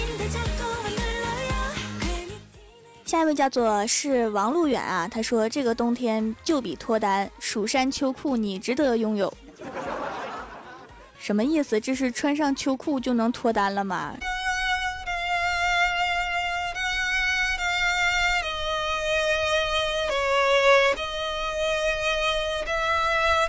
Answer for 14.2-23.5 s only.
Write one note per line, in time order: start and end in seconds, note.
14.20 15.05 F#5
15.05 16.74 F5
16.74 17.58 F#5
17.58 18.42 F5
18.42 20.09 D#5
20.09 20.94 C#5
20.96 22.65 D#5
22.66 23.48 E5